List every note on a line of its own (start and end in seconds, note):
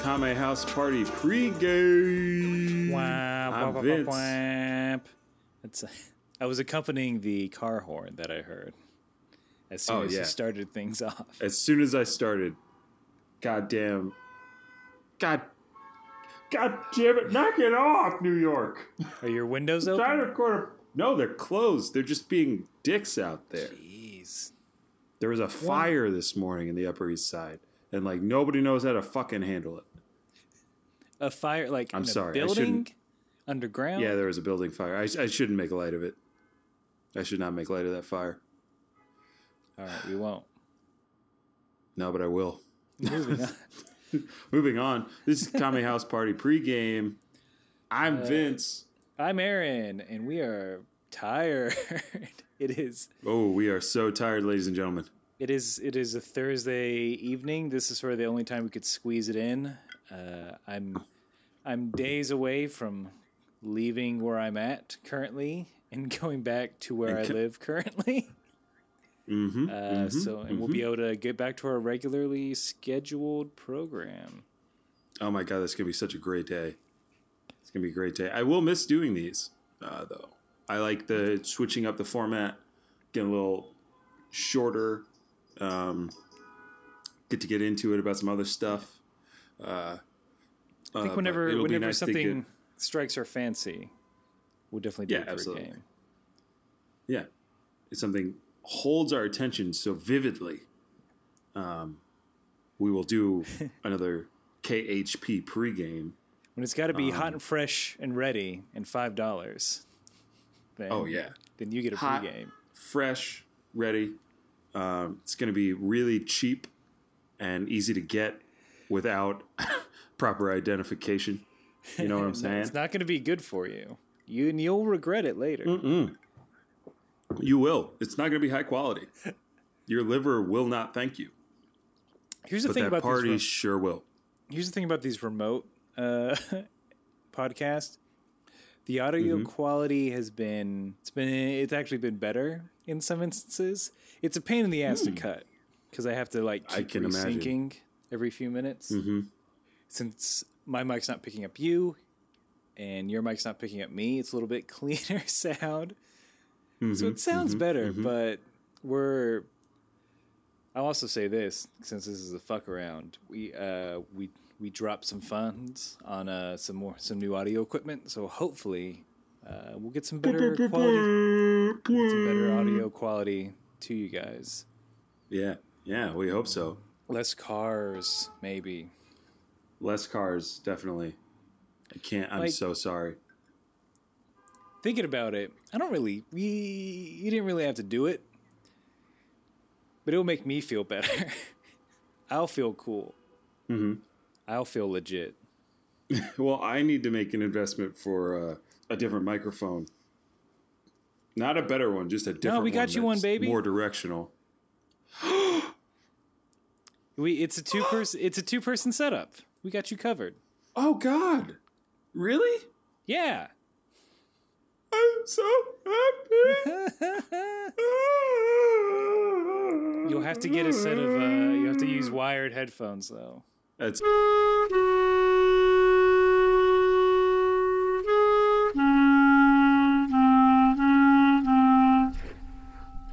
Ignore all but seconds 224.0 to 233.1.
224.00 224.67 G#4
224.69 228.04 F#4
228.04 228.71 G#4
228.74 230.09 C#4
230.09 230.75 C4
230.75 231.42 C#4
231.42 232.10 C4